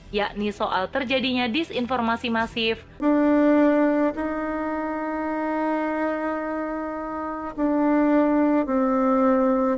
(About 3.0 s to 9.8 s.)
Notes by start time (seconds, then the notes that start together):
3.00 D4
4.15 D#4
7.56 D4
8.66 C4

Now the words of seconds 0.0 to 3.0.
yakni soal terjadinya disinformasi masif